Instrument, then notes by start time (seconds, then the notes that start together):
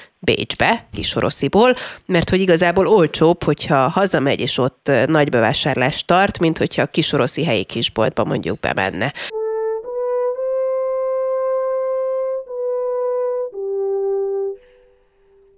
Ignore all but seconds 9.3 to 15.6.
horn
9.30 A4
9.84 B4
10.35 C5
12.46 B4
13.52 G4